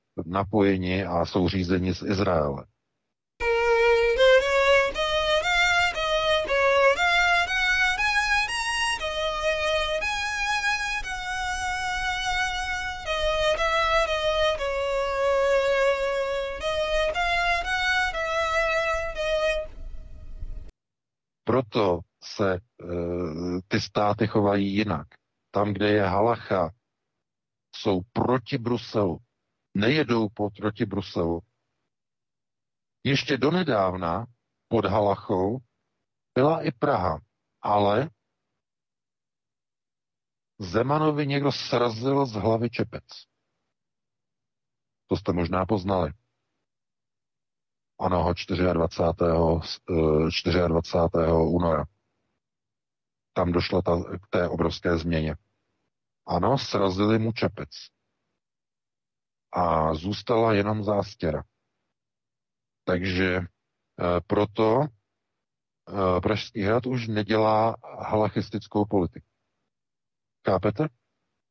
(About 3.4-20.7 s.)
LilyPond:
\new Staff \with { instrumentName = "violin" } { \time 4/4 \tempo 4 = 118 ais'4. c''8 cis''4 dis''4 | f''4 dis''4 cis''4 f''4 | fis''4 gis''4 ais''4 dis''4~ | dis''4 gis''2 fis''4~ |
fis''2. dis''4 | e''4 dis''4 cis''2~ | cis''2 dis''4 f''4 | fis''4 e''2 dis''4 | }